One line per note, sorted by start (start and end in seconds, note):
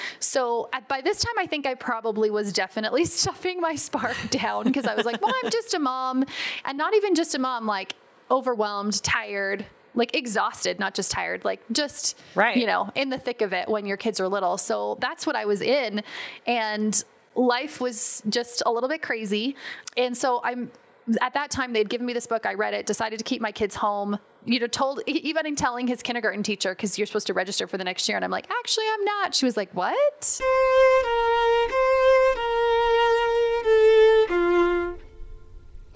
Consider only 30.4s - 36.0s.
30.40 31.03 C5
31.03 31.68 A#4
31.70 32.35 C5
32.35 33.63 A#4
33.63 34.28 A4
34.29 34.94 F4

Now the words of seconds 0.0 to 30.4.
So at, by this time, I think I probably was definitely stuffing my spark down because I was like, well, I'm just a mom, and not even just a mom, like overwhelmed, tired, like exhausted, not just tired, like just, right. you know, in the thick of it when your kids are little. So that's what I was in. And life was just a little bit crazy. And so I'm at that time they'd given me this book i read it decided to keep my kids home you know told even in telling his kindergarten teacher because you're supposed to register for the next year and i'm like actually i'm not she was like what